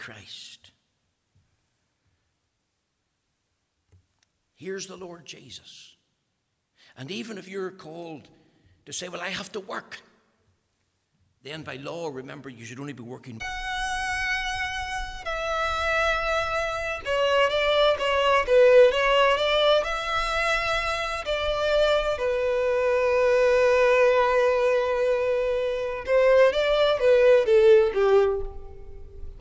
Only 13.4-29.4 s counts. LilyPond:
\new Staff \with { instrumentName = "violin" } { \time 4/4 \tempo 4 = 128 fis''1 | e''2.~ e''8. cis''16~ | cis''8. d''4 cis''4 b'4 cis''16~ | cis''8. d''4 e''2~ e''16~ |
e''8. d''2 b'4~ b'16~ | b'1~ | b'2. c''4 | d''4 b'4 a'4 g'4 | }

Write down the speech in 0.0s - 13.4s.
Christ. Here's the Lord Jesus. And even if you're called to say, Well, I have to work, then by law, remember, you should only be working